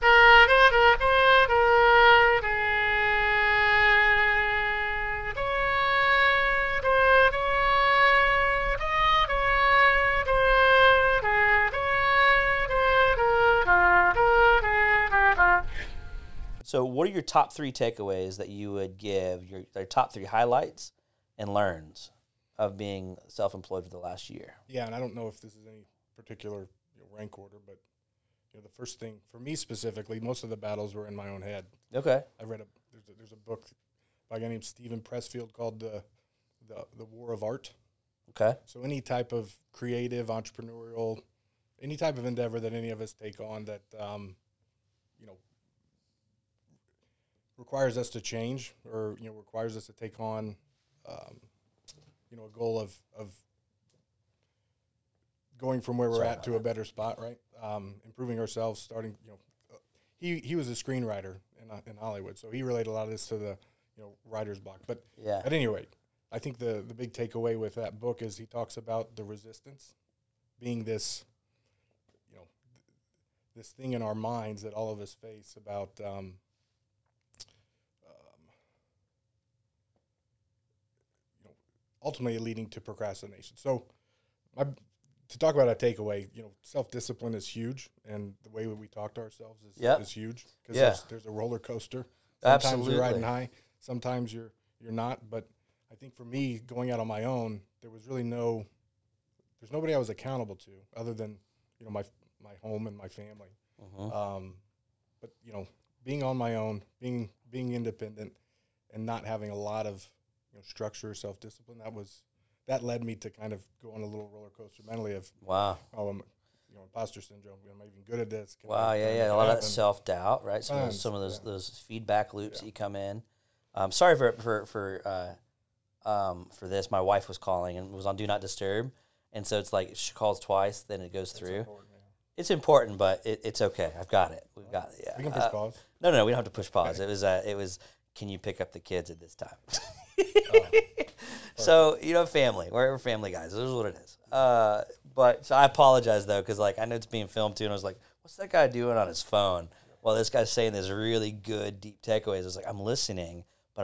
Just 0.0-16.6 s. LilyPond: \new Staff \with { instrumentName = "oboe" } { \time 4/4 \tempo 4 = 123 ais'4 c''8 ais'8 c''4 ais'4~ | ais'4 gis'2.~ | gis'2. cis''4~ | cis''2 c''4 cis''4~ |
cis''2 dis''4 cis''4~ | cis''4 c''2 gis'4 | cis''2 c''4 ais'4 | f'4 ais'4 gis'4 g'8 f'8 | }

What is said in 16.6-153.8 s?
So, what are your top three takeaways that you would give? Your, your top three highlights and learns. of being self-employed for the last year. Yeah, and I don't know if this is any particular you know, rank order, but you know, the first thing for me specifically, most of the battles were in my own head. Okay. I read a there's a, there's a book by a guy named Steven Pressfield called the the the War of Art. Okay. So any type of creative, entrepreneurial, any type of endeavor that any of us take on that um, you know requires us to change or you know requires us to take on um, you know a goal of of going from where we're Sorry at to a better spot, right? Um, improving ourselves, starting you know. uh, He, he was a screenwriter in, uh, in Hollywood, so he related a lot of this to the you know writer's block. But Yeah. at any rate, I think the the big takeaway with that book is he talks about the resistance being this, you know, th- this thing in our minds that all of us face about um, um, you know, ultimately leading to procrastination. So, my, to talk about a takeaway, you know, self discipline is huge, and the way that we talk to ourselves is Yep. is huge because Yeah. there's, there's a roller coaster. Sometimes you're riding high, sometimes you're you're not. But I think for me, going out on my own, there was really no, there's nobody I was accountable to other than you know my my home and my family. Mhm. Um, but you know, being on my own, being being independent, and not having a lot of you know structure or self discipline, that was that led me to kind of go on a little roller coaster mentally of Wow. oh, I'm, you know, imposter syndrome. Am I even good at this? Can Wow, I yeah, yeah. A lot of that self doubt, right? Some of those, some of those yeah. those feedback loops Yeah. that you come in. Um, sorry for for for uh, um, for this. My wife was calling and was on Do Not Disturb, and so it's like she calls twice, then it goes That's through. important. It's important, but it, it's okay. I've got it. We've got it. Yeah. We can push Uh, pause. No, no, no. We don't have to push pause. It was uh, it was. Can you pick up the kids at this time? Oh, so you know, family. We're, we're family guys. This is what it is. Uh, but so I apologize though, because like I know it's being filmed too, and I was like, "What's that guy doing on his phone?" While this guy's saying this really good deep takeaways, I was like, "I'm listening, but